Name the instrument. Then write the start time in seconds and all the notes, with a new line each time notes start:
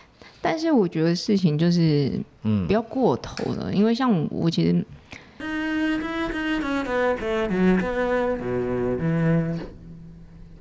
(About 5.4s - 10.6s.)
cello
5.40 D#4
6.01 E4
6.32 D#4
6.62 C#4
6.86 B3
7.19 A3
7.49 F#3
7.80 B3
8.40 B2
8.98 E3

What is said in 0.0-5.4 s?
但是我觉得事情就是嗯不要过头了，因为像我，我其实